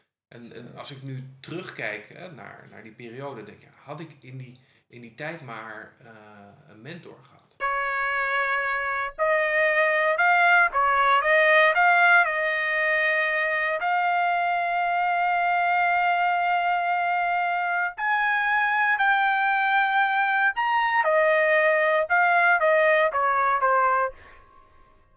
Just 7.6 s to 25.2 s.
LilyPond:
\new Staff \with { instrumentName = "trumpet" } { \time 4/4 \tempo 4 = 116 cis''2. dis''4~ | dis''4 f''4 cis''4 dis''4 | f''4 dis''2. | f''1~ |
f''1 | gis''2 g''2~ | g''4 ais''4 dis''2 | f''4 dis''4 cis''4 c''4 | }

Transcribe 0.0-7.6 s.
En, en als ik nu terugkijk hè, naar, naar die periode, denk ik, had ik in die, in die tijd maar eh, een mentor gehad.